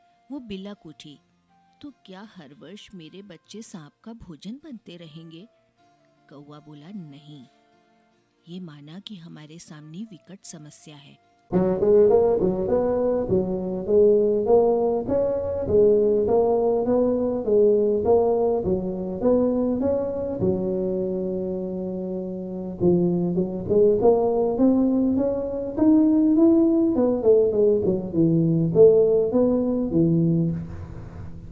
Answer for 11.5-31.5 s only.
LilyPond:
\new Staff \with { instrumentName = "tuba" } { \time 4/4 \tempo 4 = 101 fis8 gis8 ais8 fis8 b4 fis4 | gis4 ais4 cis'4 gis4 | ais4 b4 gis4 ais4 | fis4 b4 cis'4 fis4~ |
fis2. f4 | fis8 gis8 ais4 c'4 cis'4 | dis'4 e'4 b8 a8 gis8 fis8 | e4 a4 b4 e4 | }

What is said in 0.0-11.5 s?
वो बिलक उठी तो क्या हर वर्ष मेरे बच्चे सांप का भोजन बनते रहेंगे? कौआ बोला, नहीं। ये माना कि हमारे सामने विकट समस्या है,